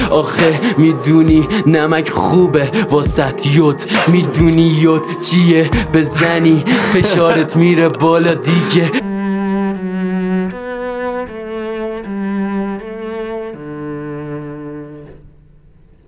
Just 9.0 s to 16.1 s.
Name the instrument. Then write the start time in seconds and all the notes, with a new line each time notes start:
cello
9.00 G3
9.75 F#3
10.51 B3
11.28 A3
12.05 G3
12.80 A3
13.54 D3